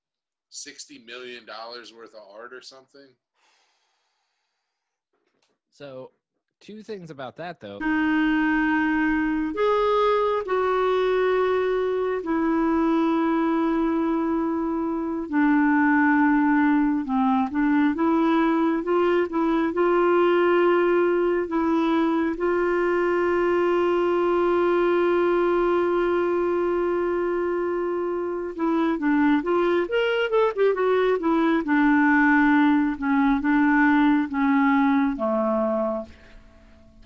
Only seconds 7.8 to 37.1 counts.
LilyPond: \new Staff \with { instrumentName = "clarinet" } { \time 4/4 \tempo 4 = 68 dis'2 gis'4 fis'4~ | fis'4 e'2.~ | e'8 d'2 c'8 d'8 e'8~ | e'8 f'8 e'8 f'2 e'8~ |
e'8 f'2.~ f'8~ | f'2.~ f'8 e'8 | d'8 f'8 ais'8 a'16 g'16 fis'8 e'8 d'4~ | d'8 cis'8 d'4 cis'4 a4 | }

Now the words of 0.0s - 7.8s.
$60 million worth of art or something. So, two things about that though.